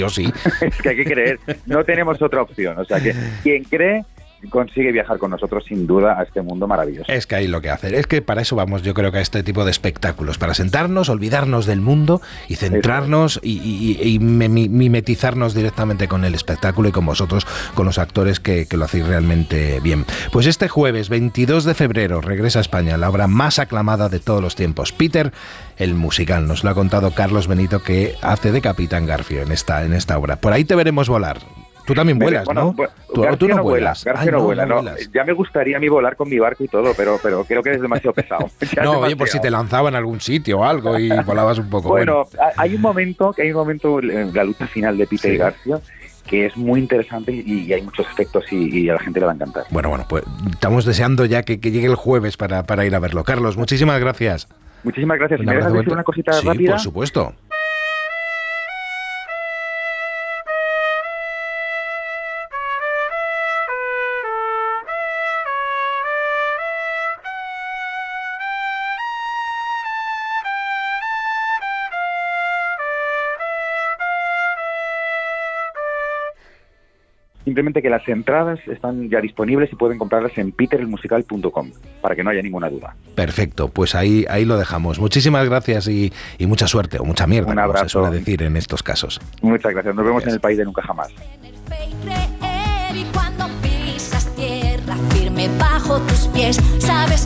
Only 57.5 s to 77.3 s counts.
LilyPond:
\new Staff \with { instrumentName = "trumpet" } { \time 4/4 \tempo 4 = 102 dis''4 e''4 fis''4 e''4~ | e''4 dis''4 e''2~ | e''8 cis''8 d''8 e''4 b'4 a'8~ | a'8 e''4 cis''4 d''4 e''8~ |
e''8 fis''2 g''4 ais''8~ | ais''4 a''4 g''4 a''4 | g''8 f''4. d''4 e''4 | f''4 e''2 d''4 | }